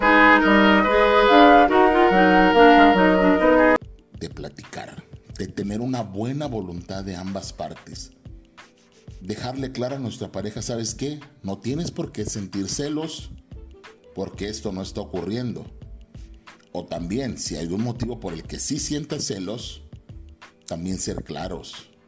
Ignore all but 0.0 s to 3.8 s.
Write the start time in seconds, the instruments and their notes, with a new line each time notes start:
0.00 bassoon G#3, clarinet D#4, oboe G#4, flute B4
0.40 bassoon G3, oboe A#4, flute D#5
0.83 bassoon G#3, clarinet G#4, oboe B4
1.27 bassoon D4, flute F5
1.67 bassoon D#4, clarinet F#4, oboe A#4, flute F#5
1.91 clarinet F4
2.10 bassoon F#3, clarinet D#4
2.53 bassoon A#3, clarinet D4, flute F5
2.77 bassoon G#3
2.93 bassoon F#3, clarinet D#4, flute D#5
3.19 clarinet D4
3.37 bassoon B3, clarinet D#4
3.57 oboe G#4